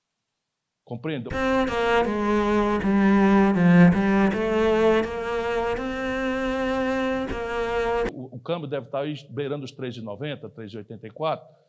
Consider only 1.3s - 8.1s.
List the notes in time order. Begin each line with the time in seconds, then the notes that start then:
1.32 C4
1.68 A#3
2.05 G#3
2.83 G3
3.54 F3
3.94 G3
4.33 A3
5.03 A#3
5.77 C4
7.30 A#3